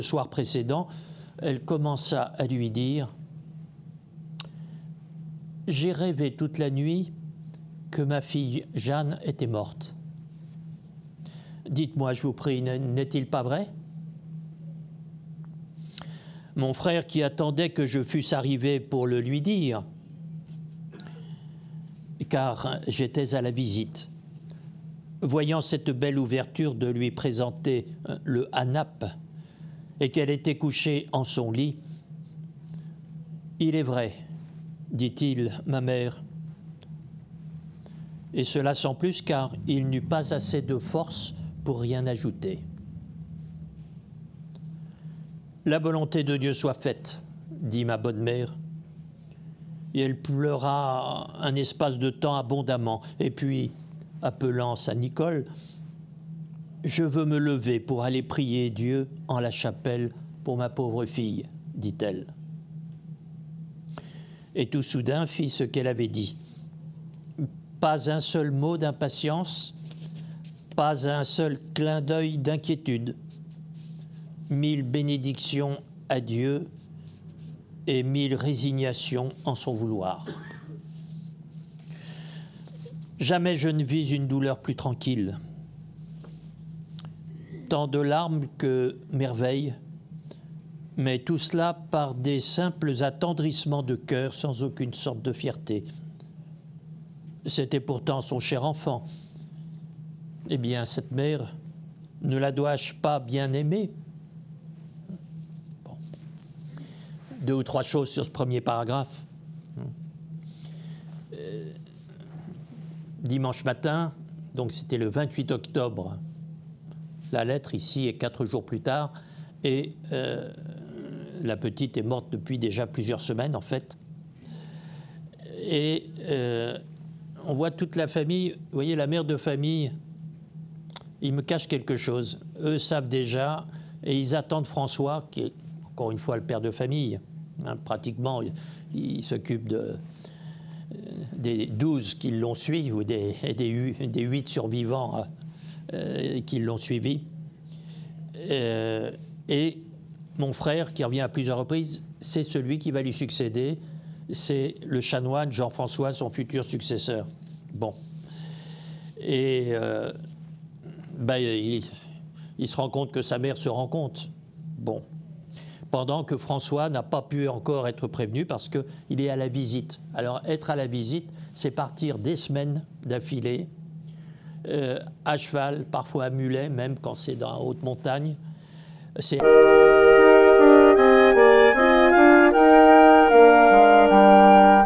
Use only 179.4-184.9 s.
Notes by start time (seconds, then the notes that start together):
179.40 D#3 G4 A#4 D#5
180.16 D#4
180.58 D4
180.95 C4 D#5 G#5
181.34 A#3 D5
181.73 C4 F4 D#5
182.11 D4 F5
182.50 D#4 A#4 G5
183.27 A#3 D4 F5
183.70 G#3
184.09 G3 G5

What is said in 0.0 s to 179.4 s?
soir précédent, elle commença à lui dire J'ai rêvé toute la nuit que ma fille Jeanne était morte. Dites-moi, je vous prie, n'est-il pas vrai? Mon frère, qui attendait que je fusse arrivé pour le lui dire, car j'étais à la visite. Voyant cette belle ouverture de lui présenter euh, le hanap et qu'elle était couchée en son lit, il est vrai, dit-il, ma mère, et cela sans plus car il n'eut pas assez de force pour rien ajouter. La volonté de Dieu soit faite, dit ma bonne mère, et elle pleura un espace de temps abondamment. Et puis, appelant sa Nicole, Je veux me lever pour aller prier Dieu en la chapelle pour ma pauvre fille, dit-elle. et tout soudain fit ce qu'elle avait dit. Pas un seul mot d'impatience, pas un seul clin d'œil d'inquiétude. Mille bénédictions à Dieu et mille résignations en son vouloir. Jamais je ne vis une douleur plus tranquille. Tant de larmes que merveilles, mais tout cela par des simples attendrissements de cœur sans aucune sorte de fierté. C'était pourtant son cher enfant. Eh bien, cette mère, ne la dois-je pas bien aimer Deux ou trois choses sur ce premier paragraphe. Euh, dimanche matin, donc c'était le 28 octobre, la lettre ici est quatre jours plus tard, et euh, la petite est morte depuis déjà plusieurs semaines en fait. Et euh, on voit toute la famille, vous voyez la mère de famille, il me cache quelque chose. Eux savent déjà et ils attendent François, qui est encore une fois le père de famille. Hein, pratiquement, il, s'occupe euh, des 12 qui l'ont suivi, ou des, des, des 8 survivants euh, qui l'ont suivi. et mon frère, qui revient à plusieurs reprises, c'est celui qui va lui succéder. C'est le chanoine Jean-François, son futur successeur. Bon. Et euh, ben, il, se rend compte que sa mère se rend compte. Bon. Pendant que François n'a pas pu encore être prévenu parce qu'il est à la visite. Alors, être à la visite, c'est partir des semaines d'affilée, euh, à cheval, parfois à mulet, même quand c'est dans la haute montagne. C'est